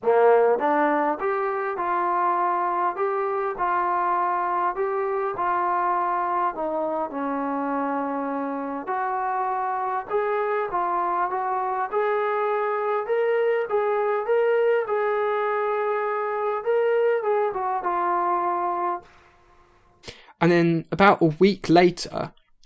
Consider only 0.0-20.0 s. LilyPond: \new Staff \with { instrumentName = "trombone" } { \time 4/4 \tempo 4 = 101 ais4 d'4 g'4 f'4~ | f'4 g'4 f'2 | g'4 f'2 dis'4 | cis'2. fis'4~ |
fis'4 gis'4 f'4 fis'4 | gis'2 ais'4 gis'4 | ais'4 gis'2. | ais'4 gis'8 fis'8 f'2 | }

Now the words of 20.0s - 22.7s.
and then about a week later,